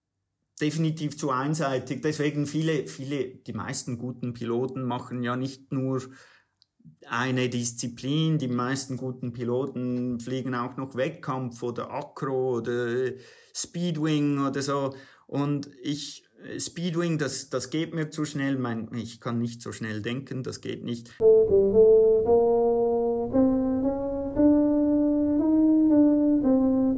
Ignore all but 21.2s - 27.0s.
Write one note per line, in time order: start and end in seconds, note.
21.20 21.46 A3
21.49 21.72 G3
21.72 22.24 A3
22.25 23.29 A#3
23.32 23.82 C4
23.82 24.34 C#4
24.35 25.38 D4
25.38 25.90 D#4
25.90 26.42 D4
26.43 26.95 C4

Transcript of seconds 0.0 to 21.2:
Definitiv zu einseitig. Deswegen viele, viele, die meisten guten Piloten machen ja nicht nur eine Disziplin. Die meisten guten Piloten fliegen auch noch Wettkampf oder Acro oder Speedwing oder so. Und ich, Speedwing, das, das geht mir zu schnell. Mein, ich kann nicht so schnell denken, das geht nicht.